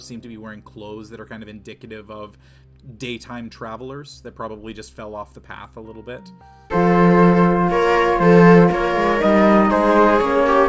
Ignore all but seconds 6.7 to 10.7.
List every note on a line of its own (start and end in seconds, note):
6.70 7.69 F3
6.70 9.18 F4
6.70 7.69 A4
6.70 7.70 C5
7.69 8.19 A#3
7.69 8.21 A#4
7.69 8.18 C#5
8.18 8.69 F3
8.18 8.68 A4
8.18 8.68 C5
8.68 8.95 A#3
8.68 9.68 A#4
8.68 9.21 C#5
8.95 9.20 G#3
9.18 9.70 G3
9.18 10.18 D#4
9.18 9.70 D#5
9.70 10.20 G#3
9.70 10.45 G#4
9.70 10.19 C5
10.19 10.69 A#3
10.19 10.69 C#4
10.19 10.69 C#5
10.46 10.69 G4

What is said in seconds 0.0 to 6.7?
seem to be wearing clothes that are kind of indicative of daytime travelers that probably just fell off the path a little bit.